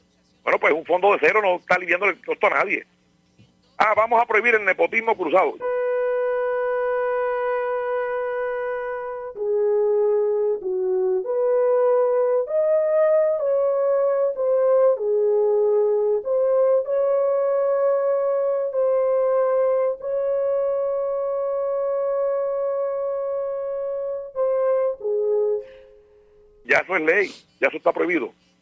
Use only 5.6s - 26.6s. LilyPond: \new Staff \with { instrumentName = "horn" } { \time 4/4 \tempo 4 = 96 b'1~ | b'2 gis'2 | fis'4 b'2 dis''4~ | dis''8 cis''4. c''4 gis'4~ |
gis'4 c''4 cis''2~ | cis''4 c''2 cis''4~ | cis''1~ | cis''2 c''4 gis'4 | }